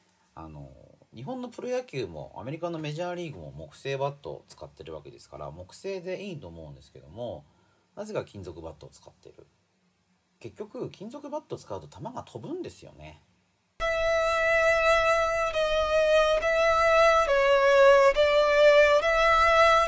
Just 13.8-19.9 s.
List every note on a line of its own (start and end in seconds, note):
13.80 15.53 E5
15.53 16.40 D#5
16.42 17.27 E5
17.27 18.14 C#5
18.15 19.01 D5
19.01 19.88 E5